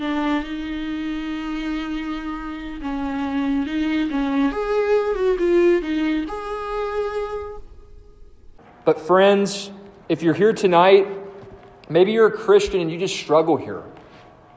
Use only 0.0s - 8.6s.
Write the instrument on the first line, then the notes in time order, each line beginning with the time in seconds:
viola
0.00 D4
0.43 D#4
2.81 C#4
3.66 D#4
4.10 C#4
4.52 G#4
5.15 F#4
5.38 F4
5.81 D#4
6.28 G#4